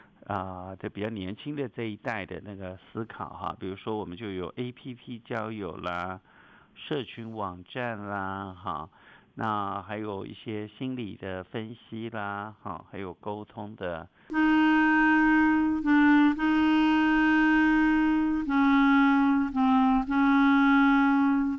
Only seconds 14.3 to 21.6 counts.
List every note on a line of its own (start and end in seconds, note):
14.30 15.82 D#4
15.82 16.35 D4
16.36 18.44 D#4
18.45 19.50 C#4
19.52 20.04 C4
20.07 21.58 C#4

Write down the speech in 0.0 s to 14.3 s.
啊，这比较年轻的这一代的那个思考哈，比如说我们就有 APP 交友啦，社群网站啦，哈，那还有一些心理的分析啦，哈，还有沟通的